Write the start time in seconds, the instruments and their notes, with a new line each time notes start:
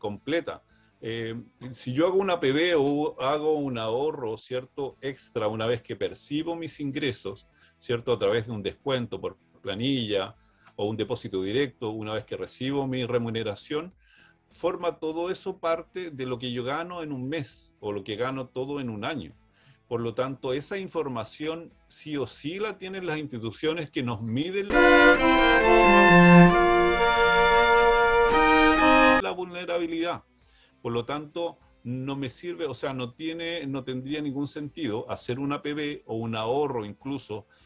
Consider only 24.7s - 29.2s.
24.70 cello D4, saxophone F4, viola B4, oboe F5
25.14 cello C4, saxophone E4, viola C5, oboe G5
25.38 cello A#3
25.61 cello A3, saxophone F4, oboe A5
25.85 cello G3
26.09 cello F3
26.49 cello A#3, viola D5, oboe F5
26.94 saxophone A#4
28.32 cello D#4, viola D#5, oboe G5
28.75 cello C4, saxophone D#4, oboe G#5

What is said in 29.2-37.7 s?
la vulnerabilidad. Por lo tanto, no me sirve, o sea, no tiene, no tendría ningún sentido hacer una PB o un ahorro incluso